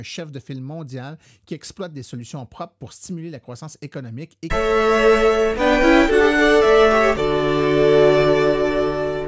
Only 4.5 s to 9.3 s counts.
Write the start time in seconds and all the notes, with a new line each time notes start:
4.50 A3 A4 C#5 E5
5.56 B3 D4 B4 G5
5.81 C#4 E4
6.07 D4 F#4 A4 F#5
6.19 G4
6.37 A4 D5
6.61 A3 E5
6.90 G4 C#5
7.15 D3 F#4 A4 D5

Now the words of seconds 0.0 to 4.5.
chef de file mondial qui exploite des solutions propres pour stimuler la croissance économique et